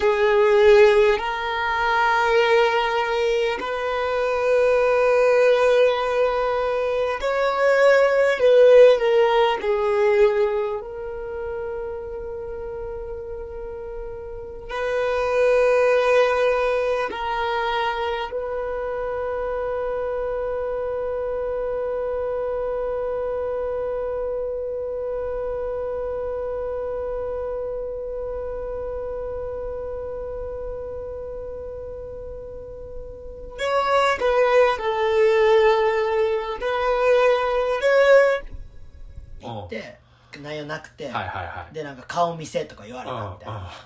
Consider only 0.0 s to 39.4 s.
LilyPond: \new Staff \with { instrumentName = "violin" } { \time 4/4 \tempo 4 = 50 gis'4 ais'2 b'4~ | b'2 cis''4 b'8 ais'8 | gis'4 ais'2.~ | ais'16 b'2 ais'4 b'8.~ |
b'1~ | b'1~ | b'1 | cis''8 b'8 a'4. b'4 cis''8 | }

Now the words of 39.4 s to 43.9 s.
行って内容なくて、はいはいはい。でなんか顔見せとか言われたみたいな。